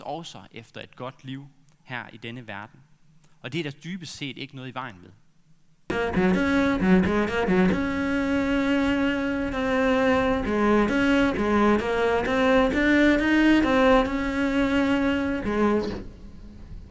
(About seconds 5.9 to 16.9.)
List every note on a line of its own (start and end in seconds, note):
5.90 6.13 A#3
6.15 6.34 F#3
6.34 6.80 C#4
6.80 7.03 F#3
7.05 7.28 G#3
7.28 7.47 A#3
7.47 7.69 F#3
7.71 9.52 C#4
9.52 10.43 C4
10.45 10.88 G#3
10.88 11.34 C#4
11.37 11.79 G#3
11.79 12.25 A#3
12.26 12.71 C4
12.73 13.19 D4
13.19 13.63 D#4
13.63 14.05 C4
14.05 15.42 C#4
15.44 15.89 G#3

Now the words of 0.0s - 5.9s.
også efter et godt liv her i denne verden. Og det er der dybest set ikke noget i vejen med.